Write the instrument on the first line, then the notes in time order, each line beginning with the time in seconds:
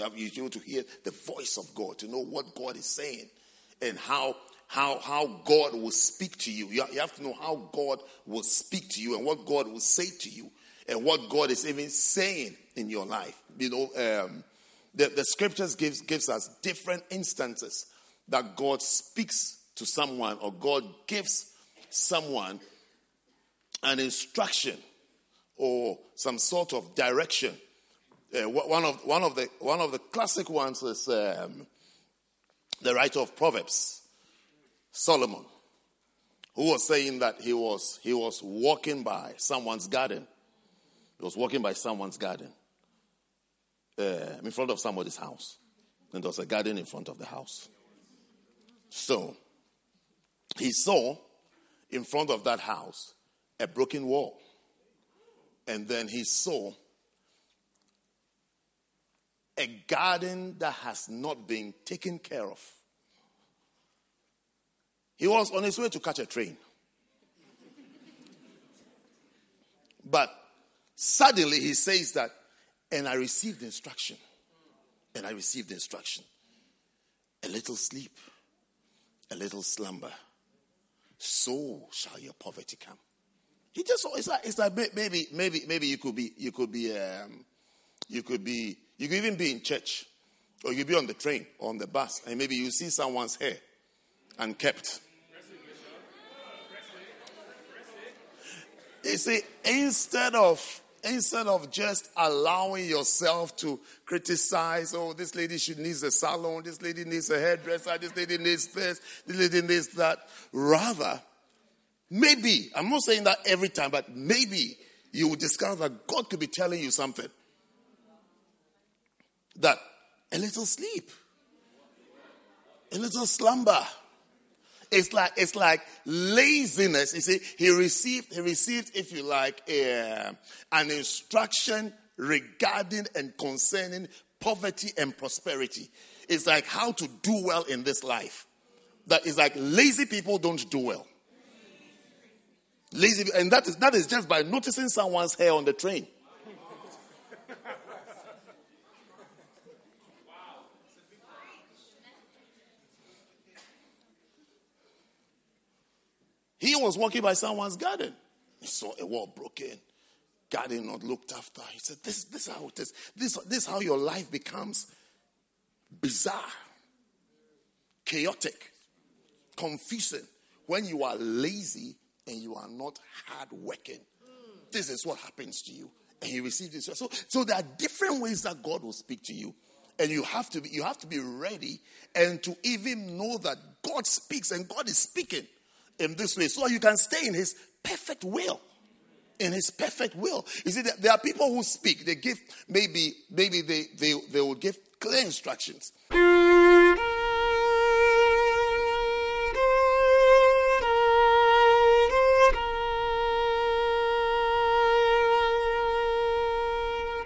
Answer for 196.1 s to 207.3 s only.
violin
196.13 F4
196.96 A#4
199.54 C5
200.81 A#4
202.10 C5
202.53 A#4